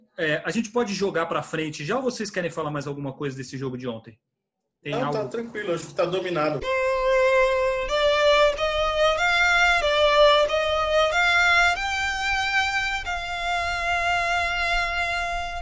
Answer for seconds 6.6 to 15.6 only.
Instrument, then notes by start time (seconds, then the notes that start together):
violin
6.62 C5
7.88 D5
8.57 D#5
9.17 F5
9.81 D5
10.49 D#5
11.12 F5
11.75 G5
13.05 F5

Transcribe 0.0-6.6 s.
É, a gente pode jogar para frente já ou vocês querem falar mais alguma coisa desse jogo de ontem? Tem Não, tá algo... tá tranquilo, acho que está dominado.